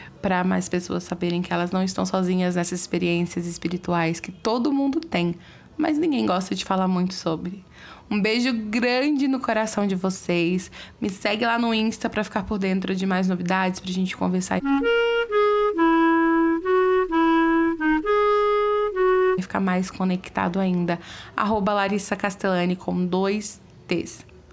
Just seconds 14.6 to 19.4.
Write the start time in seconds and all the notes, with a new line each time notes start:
14.60 C#4
14.81 A#4
15.29 G#4
15.73 E4
16.61 F#4
17.08 E4
17.76 D#4
18.02 G#4
18.92 F#4